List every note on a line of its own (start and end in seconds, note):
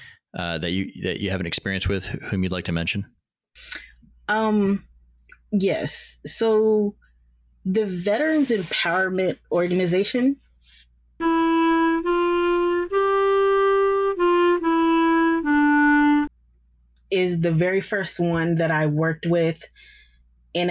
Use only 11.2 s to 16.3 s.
11.20 12.02 E4
12.02 12.87 F4
12.90 14.16 G4
14.16 14.58 F4
14.60 15.42 E4
15.42 16.26 D4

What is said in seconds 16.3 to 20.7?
is the very first one that I worked with in